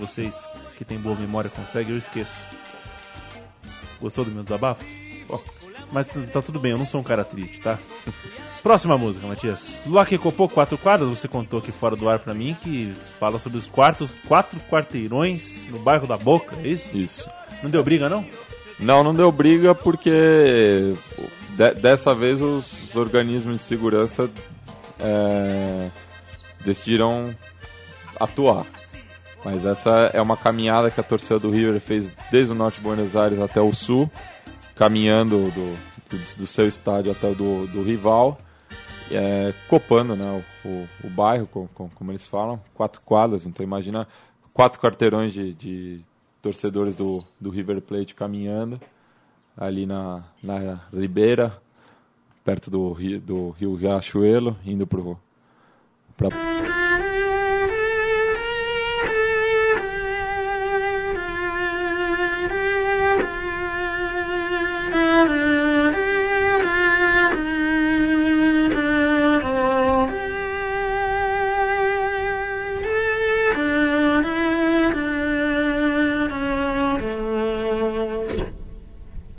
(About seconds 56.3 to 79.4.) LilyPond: \new Staff \with { instrumentName = "cello" } { \time 4/4 \tempo 4 = 87 e'8 f'8 g'4 a'4 ais'4 | a'4 g'2 f'4~ | f'4 g'4 f'2~ | f'8 e'8 d'4 g'4 f'4 |
dis'2 d'4 c'4 | g'1 | a'4 d'4 e'4 d'4~ | d'4 cis'4 a2 | }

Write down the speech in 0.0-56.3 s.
vocês que têm boa memória conseguem, eu esqueço. Gostou do meu desabafo? Bom, mas tá tudo bem, eu não sou um cara triste, tá? Próxima música, Matias. Luaque Copô, quatro quadras, você contou aqui fora do ar pra mim, que fala sobre os quartos, quatro quarteirões no bairro da Boca, é isso? Isso. Não deu briga, não? Não, não deu briga porque de, dessa vez os, os, organismos de segurança é, decidiram atuar. Mas essa é uma caminhada que a torcida do River fez desde o norte de Buenos Aires até o sul, caminhando do, do, do seu estádio até o do, do rival é, copando né, o, o, o bairro, com, com, como eles falam, quatro quadras. Então imagina quatro quarteirões de, de torcedores do, do River Plate caminhando ali na, na Ribeira, perto do, rio, do rio Riachuelo, indo para